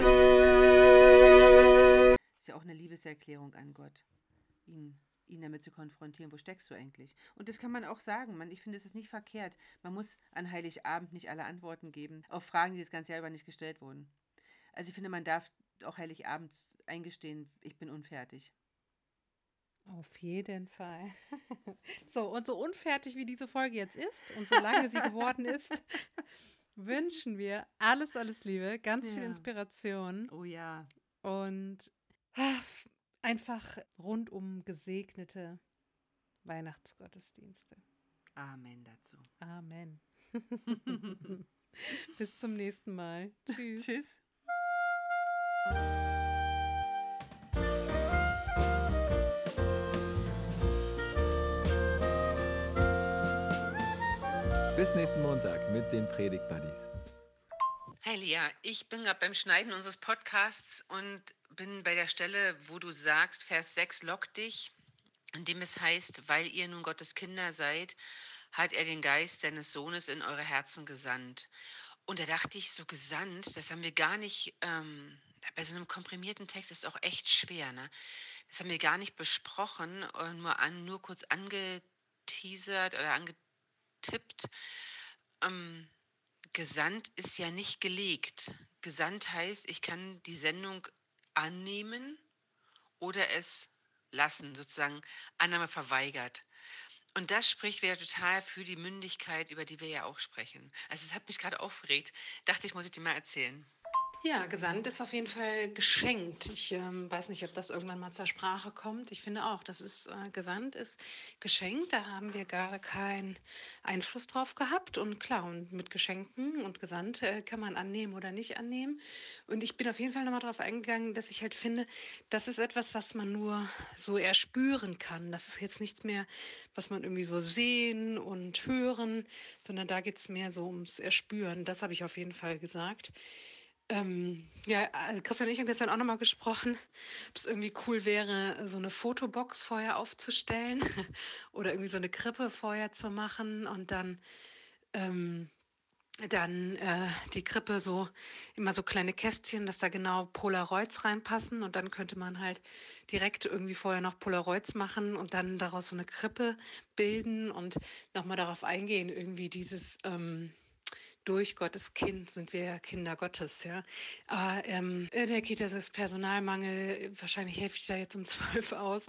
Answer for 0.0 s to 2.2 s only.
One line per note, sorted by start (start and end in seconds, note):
0.00 2.16 B3
0.00 2.16 F#4
0.00 2.16 B4
0.00 2.16 D#5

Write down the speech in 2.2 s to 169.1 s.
Ist ja auch eine Liebeserklärung an Gott, ihn ihn damit zu konfrontieren, wo steckst du eigentlich? Und das kann man auch sagen. Man, ich finde, es ist nicht verkehrt. Man muss an Heiligabend nicht alle Antworten geben auf Fragen, die das ganze Jahr über nicht gestellt wurden. Also ich finde, man darf auch Heiligabend eingestehen, ich bin unfertig. Auf jeden Fall. So, und so unfertig wie diese Folge jetzt ist und so lange sie geworden ist, wünschen wir alles, alles Liebe, ganz viel Ja. Inspiration Oh ja. und ach, einfach rundum gesegnete Weihnachtsgottesdienste. Amen dazu. Amen. Bis zum nächsten Mal. Tschüss. Tschüss. Bis nächsten Montag mit den Predigt Buddies. Hi Lia, ich bin gerade beim Schneiden unseres Podcasts und bin bei der Stelle, wo du sagst, Vers 6 lockt dich, in dem es heißt, weil ihr nun Gottes Kinder seid, hat er den Geist seines Sohnes in eure Herzen gesandt. Und da dachte ich, so gesandt, das haben wir gar nicht, ähm, bei so einem komprimierten Text ist auch echt schwer, ne? Das haben wir gar nicht besprochen, äh, nur, an, nur kurz angeteasert oder angetippt. Ähm, Gesandt ist ja nicht gelegt. Gesandt heißt, ich kann die Sendung annehmen oder es lassen, sozusagen Annahme verweigert. Und das spricht wieder total für die Mündigkeit, über die wir ja auch sprechen. Also es hat mich gerade aufgeregt. Dachte ich, muss ich dir mal erzählen. Ja, gesandt ist auf jeden Fall geschenkt. Ich ähm, weiß nicht, ob das irgendwann mal zur Sprache kommt. Ich finde auch, das ist äh, gesandt ist geschenkt. Da haben wir gar keinen Einfluss drauf gehabt. Und klar, und mit Geschenken und gesandt äh, kann man annehmen oder nicht annehmen. Und ich bin auf jeden Fall nochmal darauf eingegangen, dass ich halt finde, das ist etwas, was man nur so erspüren kann. Das ist jetzt nichts mehr, was man irgendwie so sehen und hören, sondern da geht es mehr so ums Erspüren. Das habe ich auf jeden Fall gesagt. Ähm, ja, äh, Christian und ich haben gestern auch nochmal gesprochen, ob es irgendwie cool wäre, so eine Fotobox vorher aufzustellen oder irgendwie so eine Krippe vorher zu machen und dann, ähm, dann äh, die Krippe so immer so kleine Kästchen, dass da genau Polaroids reinpassen und dann könnte man halt direkt irgendwie vorher noch Polaroids machen und dann daraus so eine Krippe bilden und nochmal darauf eingehen, irgendwie dieses ähm, durch Gottes Kind sind wir ja Kinder Gottes, ja. Aber ähm, in der Kita ist Personalmangel, wahrscheinlich helfe ich da jetzt um zwölf aus